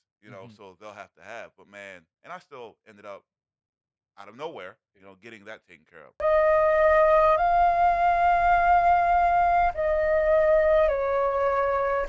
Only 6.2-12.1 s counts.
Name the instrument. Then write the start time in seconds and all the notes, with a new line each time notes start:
flute
6.20 D#5
7.37 F5
9.74 D#5
10.88 C#5